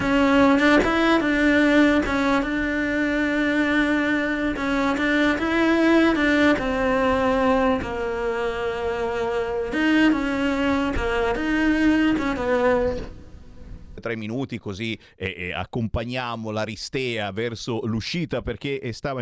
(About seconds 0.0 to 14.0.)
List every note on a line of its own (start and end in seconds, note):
0.00 0.59 C#4
0.59 0.79 D4
0.84 1.20 E4
1.20 2.01 D4
2.05 2.42 C#4
2.42 4.55 D4
4.56 4.96 C#4
4.97 5.38 D4
5.38 6.15 E4
6.15 6.56 D4
6.58 7.80 C4
7.81 9.72 A#3
9.72 10.12 D#4
10.12 10.93 C#4
10.96 11.35 A#3
11.35 12.16 D#4
12.18 12.36 C#4
12.36 12.97 B3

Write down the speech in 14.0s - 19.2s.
o tre minuti, così e, e accompagniamo l'Aristea verso l'uscita perché eh, stava